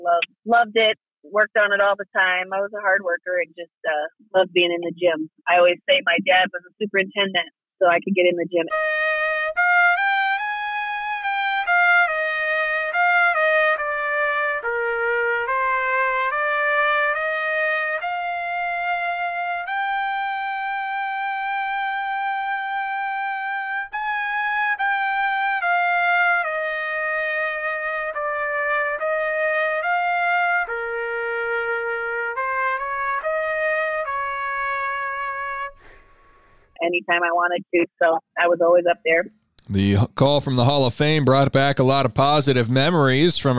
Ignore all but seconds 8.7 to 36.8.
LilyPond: \new Staff \with { instrumentName = "trumpet" } { \time 4/4 \tempo 4 = 71 dis''4 f''8 g''8 gis''4 g''8 f''8 | dis''4 f''8 dis''8 d''4 ais'4 | c''4 d''4 dis''4 f''4~ | f''4 g''2.~ |
g''2 gis''4 g''4 | f''4 dis''2 d''4 | dis''4 f''4 ais'2 | c''8 cis''8 dis''4 cis''2 | }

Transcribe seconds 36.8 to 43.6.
anytime I wanted to. So I was always up there. The call from the Hall of Fame brought back a lot of positive memories from